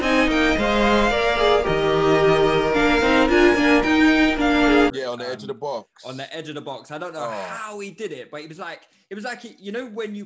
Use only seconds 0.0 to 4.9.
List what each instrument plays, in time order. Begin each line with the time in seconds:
0.00 cello C4, viola D#4, violin D#5 G#5
0.27 cello A#3, violin G5
0.57 cello G#3, viola C5, violin F5
1.10 cello A#3, viola A#4, violin D5
1.37 viola G#4
1.62 cello D#3, viola G4, violin A#4 D#5
2.73 cello A#3, viola D4, violin F5
3.02 cello C4, viola D#4
3.29 cello D4, viola F4, violin G#5
3.55 cello A#3, viola D4
3.82 viola D#4, cello D#4, violin G5
4.36 cello A#3, viola D4, violin F5
4.65 violin G#4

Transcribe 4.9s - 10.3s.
it. Yeah, on the edge of the Um, box. on the edge of the box. I don't know Oh. how he did it, but it was like it was like you know when you